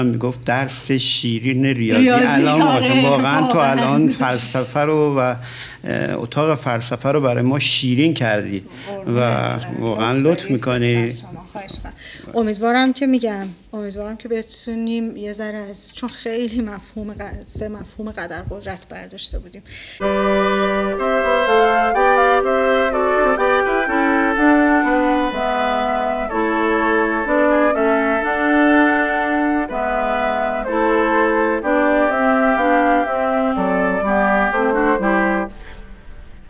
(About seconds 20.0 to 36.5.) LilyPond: <<
  \new Staff \with { instrumentName = "flute" } { \time 4/4 \tempo 4 = 124 d''2 e''4 f''4 | g''8 f''8 e''4 d''4 g''4~ | g''4 fis''2 e''4~ | e''4 cis''2 d''4 |
e''4 fis''2. | e''2 c''2 | d''4 e''4 f''4 e''4 | d''2 c''2 | }
  \new Staff \with { instrumentName = "oboe" } { \time 4/4 b'2 c''2 | d''4 c''4 a'4 d''8 b'8 | a'2 b'2~ | b'4 a'2~ a'8 gis'8 |
a'1 | b'2 a'2 | g'1 | a'4 g'4. fis'8 g'4 | }
  \new Staff \with { instrumentName = "clarinet" } { \time 4/4 g'2. a'4 | g'2 fis'4 g'4 | e'4 d'2 b4~ | b4 e'2 d'4 |
cis'4 d'2. | b2 e'2 | d'4 c'4 d'4 c'4~ | c'4 b4 c'8 d'8 e'4 | }
  \new Staff \with { instrumentName = "bassoon" } { \time 4/4 g2 c'8 b8 a4 | b4 c'4. d'16 c'16 b8 e'8 | cis'4 d'4 b4 gis4~ | gis4 a2 b4 |
a4 d'2. | gis2 a2 | b4 c'4 b4 c'4 | fis4 g4 a4 g4 | }
>>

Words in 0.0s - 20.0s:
می‌گفت درس شیرین ریاضی, ریاضی الان آره. واقعا تو الان فلسفه رو و اتاق فلسفه رو برای ما شیرین کردی. و واقعا لطف می‌کنی. امیدوارم که میگم امیدوارم که بتونیم یه ذره از چون خیلی مفهوم سه مفهوم قدر قدرت برداشته بودیم.